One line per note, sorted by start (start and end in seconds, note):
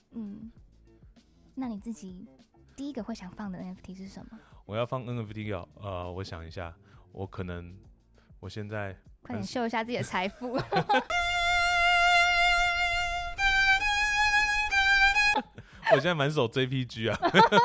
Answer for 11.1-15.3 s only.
11.10 13.34 F5
13.38 13.80 G5
13.80 14.69 G#5
14.70 15.14 G5
15.14 15.34 G#5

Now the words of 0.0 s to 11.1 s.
嗯。那你自己 第一个会想放的 NFT 是什么？我要放 NFT 哦，呃，我想一下，我可能我现在快点秀一下自己的财富。